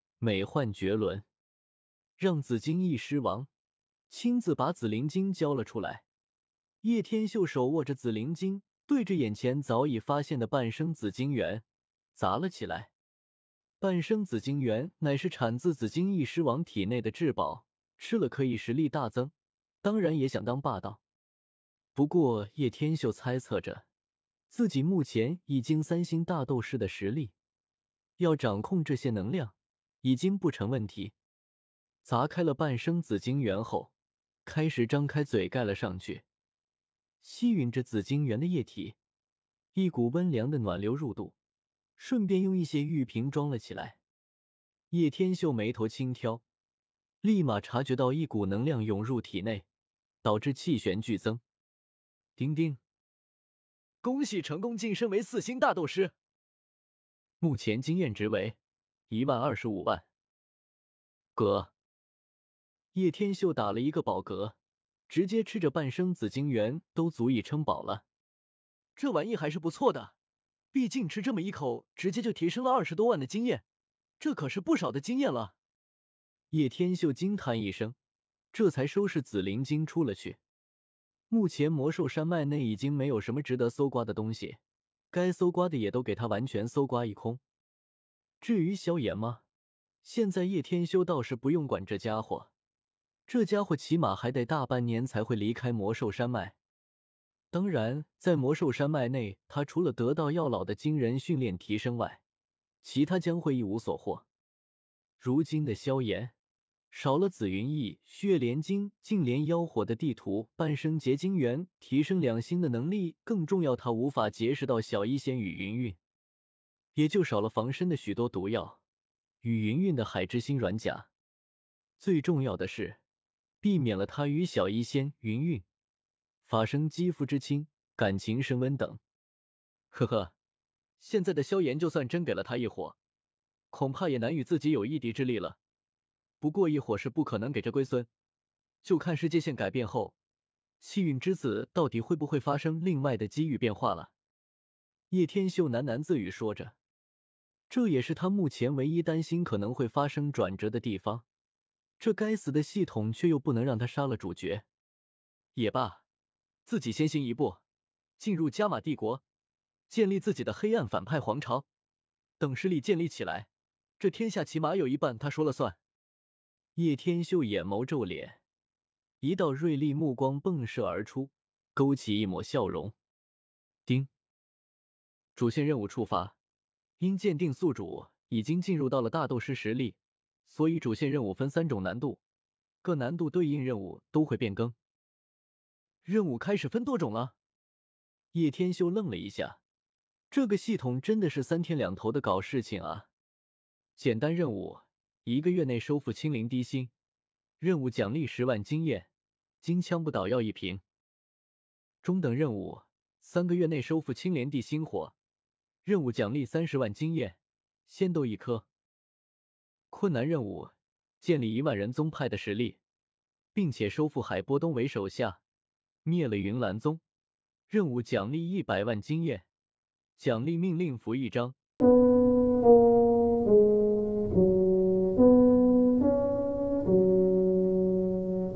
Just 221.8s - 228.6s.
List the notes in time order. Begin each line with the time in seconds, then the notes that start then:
221.80 B3
222.62 A#3
223.46 G#3
224.34 F#3
225.17 B3
226.01 C#4
226.86 F#3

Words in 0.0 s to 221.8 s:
美幻绝伦。让紫金翼狮王亲自把紫灵晶交了出来。叶天秀手握着紫灵晶，对着眼前早已发现的半生紫晶元砸了起来。半生紫晶元乃是产自紫金翼狮王体内的至宝，吃了可以实力大增，当然也想当霸道。不过叶天秀猜测着，自己目前已经三星大斗师的实力，要掌控这些能量已经不成问题。砸开了半生紫晶元后，开始张开嘴盖了上去，吸吮着紫晶元的液体，一股温凉的暖流入肚。顺便用一些玉瓶装了起来。叶天秀眉头轻挑，立马察觉到一股能量涌入体内，导致气旋剧增。丁丁，恭喜成功晋升为四星大斗师，目前经验值为一万二十五万。哥。叶天秀打了一个饱嗝，直接吃着半生紫晶元都足以撑饱了。这玩意还是不错的。毕竟吃这么一口，直接就提升了二十多万的经验，这可是不少的经验了。叶天秀惊叹一声，这才收拾紫灵晶出了去。目前魔兽山脉内已经没有什么值得搜刮的东西，该搜刮的也都给他完全搜刮一空。至于萧炎吗？现在叶天修倒是不用管这家伙，这家伙起码还得大半年才会离开魔兽山脉。当然，在魔兽山脉内，他除了得到药老的惊人训练提升外，其他将会一无所获。如今的萧炎，少了紫云翼、血莲晶、净莲妖火的地图、半生结晶元提升两星的能力，更重要，他无法结识到小医仙与云韵，也就少了防身的许多毒药与云韵的海之心软甲。最重要的是，避免了他与小医仙、云韵。发生肌肤之亲、感情升温等，呵呵，现在的萧炎就算真给了他一火，恐怕也难与自己有一敌之力了。不过一火是不可能给这龟孙，就看世界线改变后，气运之子到底会不会发生另外的机遇变化了。叶天秀喃喃自语说着，这也是他目前唯一担心可能会发生转折的地方。这该死的系统却又不能让他杀了主角，也罢。自己先行一步，进入加玛帝国，建立自己的黑暗反派皇朝。等势力建立起来，这天下起码有一半他说了算。叶天秀眼眸皱脸，一道锐利目光迸射而出，勾起一抹笑容。丁，主线任务触发。因鉴定宿主已经进入到了大斗师实力，所以主线任务分三种难度，各难度对应任务都会变更。任务开始分多种了，叶天修愣了一下，这个系统真的是三天两头的搞事情啊！简单任务，一个月内收复青灵滴心，任务奖励十万经验，金枪不倒药一瓶。中等任务，三个月内收复青莲地心火，任务奖励三十万经验，仙豆一颗。困难任务，建立一万人宗派的实力，并且收复海波东为手下。灭了云岚宗，任务奖励一百万经验，奖励命令符一张，